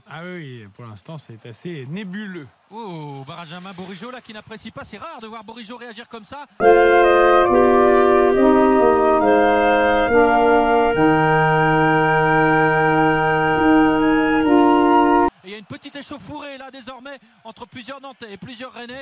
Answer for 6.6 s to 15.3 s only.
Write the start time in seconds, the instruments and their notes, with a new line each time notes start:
6.60 tuba A3, saxophone F4, clarinet C5, flute F5
7.03 flute D#5
7.44 tuba B3, flute D5
7.51 clarinet G4
8.33 tuba C4, saxophone D#4, flute D#5
8.79 tuba A#3
9.20 tuba G#3, clarinet C5, flute F5
10.07 tuba A#3, saxophone D4, clarinet A#4
10.92 tuba D#3, saxophone D#4, flute G5
13.56 tuba D#4
13.98 flute G#5
14.43 tuba D4, saxophone F4, flute A#5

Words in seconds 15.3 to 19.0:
Et il y a une petite échauffourée là désormais entre plusieurs Nantais et plusieurs Rennais.